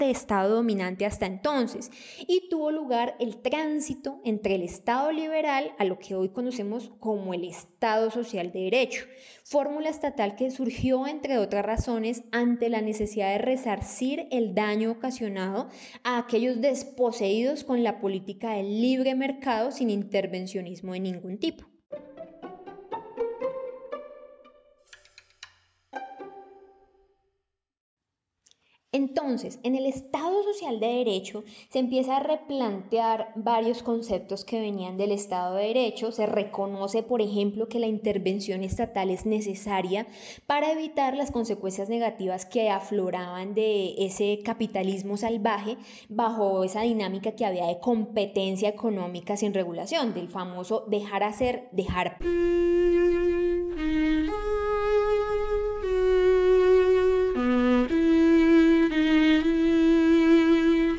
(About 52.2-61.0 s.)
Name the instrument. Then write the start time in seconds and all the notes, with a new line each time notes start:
viola
52.23 F4
53.76 D#4
54.28 G#4
55.83 F#4
57.35 B3
57.90 E4
58.90 D#4
59.42 E4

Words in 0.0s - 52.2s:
de Estado dominante hasta entonces y tuvo lugar el tránsito entre el Estado liberal a lo que hoy conocemos como el Estado social de derecho, fórmula estatal que surgió entre otras razones ante la necesidad de resarcir el daño ocasionado a aquellos desposeídos con la política del libre mercado sin intervencionismo de ningún tipo. Entonces, en el Estado social de derecho se empieza a replantear varios conceptos que venían del Estado de derecho. Se reconoce, por ejemplo, que la intervención estatal es necesaria para evitar las consecuencias negativas que afloraban de ese capitalismo salvaje bajo esa dinámica que había de competencia económica sin regulación, del famoso dejar hacer, dejar